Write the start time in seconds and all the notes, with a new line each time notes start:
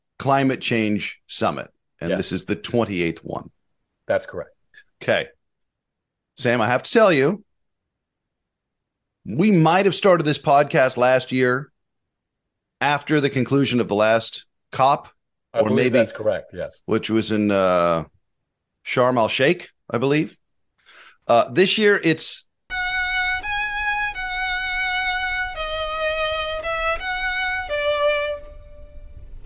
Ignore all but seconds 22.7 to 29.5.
22.70 F#5
23.42 G#5
24.14 F#5
25.55 D#5
26.63 E5
26.99 F#5
27.69 D5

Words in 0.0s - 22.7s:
Climate Change Summit, and yes. this is the 28th one. That's correct. Okay. Sam, I have to tell you, we might have started this podcast last year after the conclusion of the last COP, I or maybe that's correct. Yes, which was in uh, Sharm el Sheikh, I believe. Uh, this year, it's